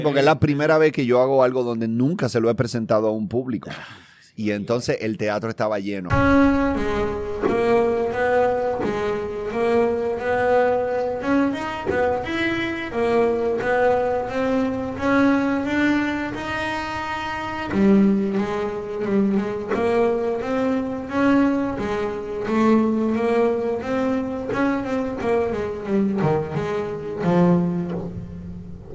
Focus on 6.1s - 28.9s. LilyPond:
\new Staff \with { instrumentName = "double bass" } { \time 4/4 \tempo 4 = 88 cis'4 gis4 ais4 b4 | gis4 ais4 b4. cis'8 | dis'8 b8 e'4 ais4 b4 | c'4 cis'4 d'4 dis'4~ |
dis'4 g4 gis4 g8 gis8 | ais4 c'4 cis'4 gis4 | a4 ais4 c'4 cis'8 c'8 | ais8 gis8 g8 dis8 gis4 f4 | }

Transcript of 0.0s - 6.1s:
porque es la primera vez que yo hago algo donde nunca se lo he presentado a un público. Y entonces el teatro estaba lleno.